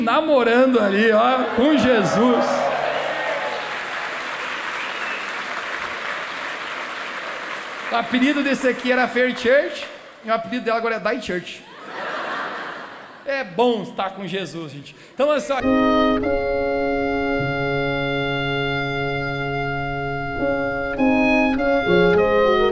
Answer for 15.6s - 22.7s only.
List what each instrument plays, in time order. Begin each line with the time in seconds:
15.60 tuba C4, horn D#4 G#4, oboe D#5
16.20 horn C#4, tuba C#4, oboe F5
17.38 tuba C#3
20.38 tuba C#4
20.94 tuba C4, horn D#4, oboe G#5
21.55 tuba C#4, horn C#4, oboe F5
21.83 tuba F3, horn G#4 C#5
22.13 tuba G#3, horn C5, oboe D#5
22.44 horn F#4
22.59 horn A#4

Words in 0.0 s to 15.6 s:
namorando ali, ó, com Jesus. O apelido desse aqui era Fair Church, e o apelido dela agora é Die Church. É bom estar com Jesus, gente. Então, assim, ó,